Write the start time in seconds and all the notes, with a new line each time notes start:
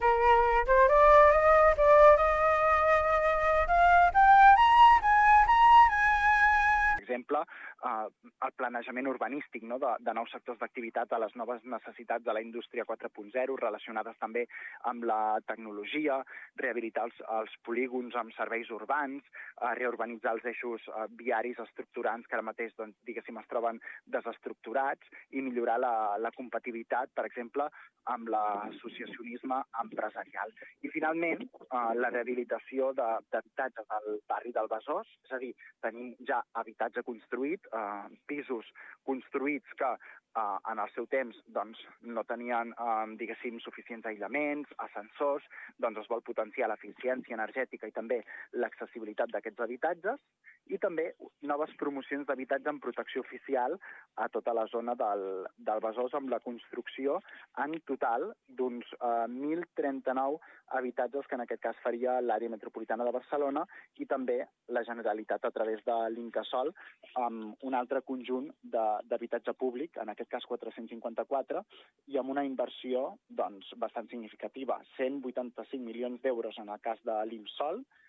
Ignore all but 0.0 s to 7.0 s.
0.00 A#4
0.66 C5
0.88 D5
1.31 D#5
1.77 D5
2.16 D#5
3.67 F5
4.13 G5
4.56 A#5
5.02 G#5
5.47 A#5
5.89 G#5